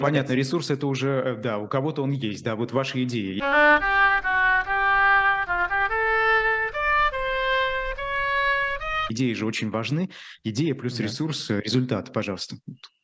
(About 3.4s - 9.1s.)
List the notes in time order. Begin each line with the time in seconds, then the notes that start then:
3.40 D4
3.80 G4
4.23 F#4
4.65 G4
5.47 F4
5.69 G4
5.89 A4
6.73 D5
7.11 C5
7.97 C#5
8.79 D#5